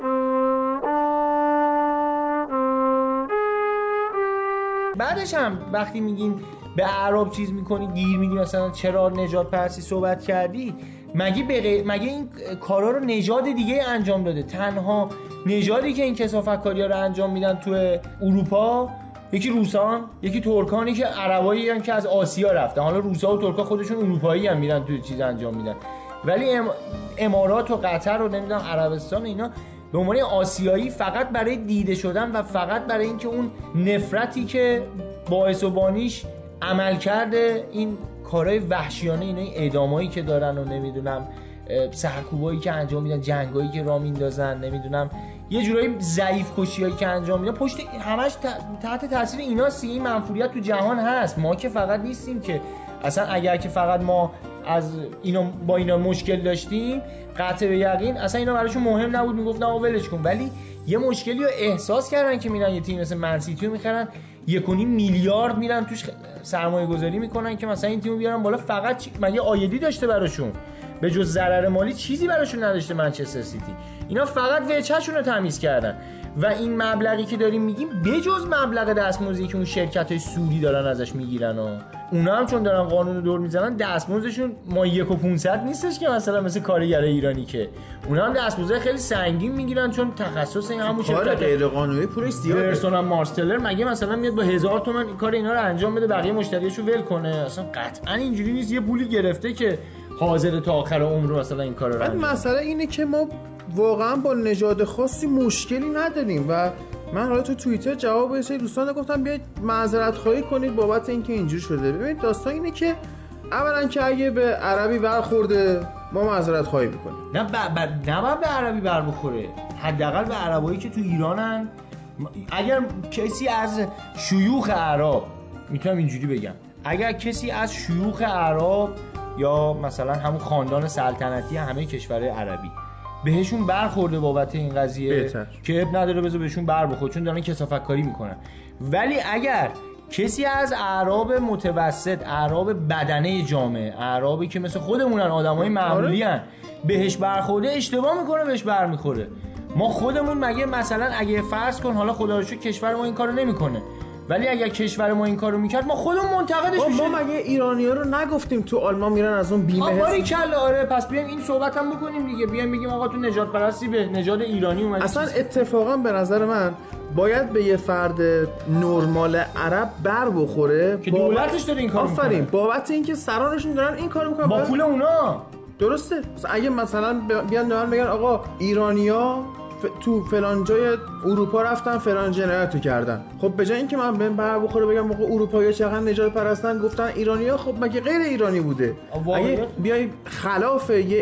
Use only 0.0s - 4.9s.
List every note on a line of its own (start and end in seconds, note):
0.00 0.82 C4
0.84 2.48 D4
2.48 3.28 C4
3.28 4.11 G#4
4.12 4.94 G4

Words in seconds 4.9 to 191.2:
بعدش هم وقتی میگین به اعراب چیز می‌کنی گیر میدی مثلا چرا نجات پرسی صحبت کردی مگه بغیر مگه این کارا رو نژاد دیگه انجام داده؟ تنها نژادی که این کسافت کاریا رو انجام میدن تو اروپا یکی روسان یکی ترکانی که عربایی هم که از آسیا رفتن. حالا روسا و ترکا خودشون اروپایی هم میرن تو چیز انجام میدن. ولی ام... امارات و قطر رو نمی‌دونم عربستان اینا به عنوان آسیایی فقط برای دیده شدن و فقط برای اینکه اون نفرتی که باعث و بانیش عمل کرده این کارهای وحشیانه اینا این اعدامایی که دارن و نمی‌دونم سرکوبایی که انجام میدن جنگایی که را میندازن نمی‌دونم یه جورایی ضعیف کشیایی که انجام میدن. پشت همش تحت تاثیر اینا این منفوریت تو جهان هست. ما که فقط نیستیم که اصلا اگر که فقط ما از اینا با اینا مشکل داشتیم قطع به یقین اصلا اینا براشون مهم نبود. می‌گفت نه ولش کن. ولی یه مشکلی رو احساس کردن که میرن یه تیم مثل منسیتی رو می‌خرن. یک میلیارد میرن توش سرمایه گذاری می‌کنن که مثلا این تیمو بیارن بالا. فقط مگه آیدی داشته براشون. به جز ضرر مالی چیزی براشون نداشته منچستر سیتی. اینا فقط وچهشون رو تمیز کردن. و این مبلغی که داریم میگیم بجز مبلغ دستمزدی که اون شرکت های سودی دارن ازش می‌گیرن و اونا هم چون دارن قانون رو دور می‌زنن دستمزدشون ما یک و 500 نیستش که مثلا مثل کارگر ایرانی که. اونا هم دستمزد خیلی سنگین می‌گیرن چون تخصص این همون کار غیر قانونی پولش زیاده. پرسونال مارستلر مگه مثلا میاد با هزار تومن این کار اینا رو انجام بده بقیه مشتریاشو ول کنه؟ اصلا قطعا اینجوری نیست. یه پولی گرفته که حاضر تا آخر عمر مثلا این کار رو انجام مسئله اینه که ما واقعا با نژاد خاصی مشکلی نداریم و من حالا تو توییتر جواب یه سری دوستان گفتم بیاید معذرت خواهی کنید بابت اینکه اینجوری شده. ببینید داستان اینه که اولا که اگه به عربی برخورده ما معذرت خواهی می‌کنیم. نه ب... ب... نباید به عربی بر بخوره. حداقل به عربایی که تو ایرانن. اگر کسی از شیوخ عرب می‌تونم اینجوری بگم. اگر کسی از شیوخ عرب یا مثلا همون خاندان سلطنتی همه کشورهای عربی. بهشون برخورده بابت این قضیه بهتر. که اب نداره بذار بهشون بر بخور چون دارن کسافت کاری می‌کنن. ولی اگر کسی از اعراب متوسط اعراب بدنه جامعه اعرابی که مثل خودمونن آدمای معمولی هن بهش برخورده اشتباه می‌کنه بهش برمیخوره ما خودمون مگه مثلا اگه فرض کن حالا خدا رو کشور ما این کارو نمی‌کنه. ولی اگر کشور ما این کارو می‌کرد ما خودمون منتقدش ما, میشیم ما مگه ایرانی ها رو نگفتیم تو آلمان میرن از اون بیمه حس- کلا آره پس بیایم این صحبت هم بکنیم دیگه. بیایم بگیم آقا تو نجات پرستی به نژاد ایرانی اومدی. اصلا اتفاقا به نظر من باید به یه فرد نرمال عرب بر بخوره. که بابت- دولتش داره این کارو آفرین. بابت اینکه سرانشون دارن این کارو می‌کنن. با پول اونا. درسته. اگه مثلا بیان به من بگن آقا ایرانیا تو فلان جای اروپا رفتن فلان جنایت رو کردن. خب به جای اینکه من به بر بخوره بگم آقا اروپایی چقدر نجات پرستن گفتن ایرانیا خب مگه غیر ایرانی بوده. اگه بیای خلاف یه